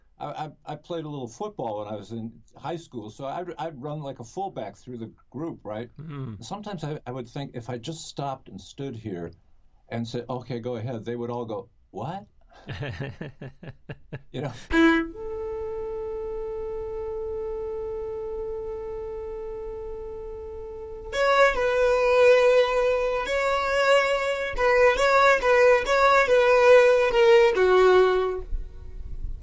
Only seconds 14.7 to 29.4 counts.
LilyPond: \new Staff \with { instrumentName = "violin" } { \time 4/4 \tempo 4 = 140 e'4 a'2.~ | a'1~ | a'1~ | a'2. cis''4 |
b'1 | cis''2. b'4 | cis''4 b'4 cis''4 b'4~ | b'4 ais'4 fis'2 | }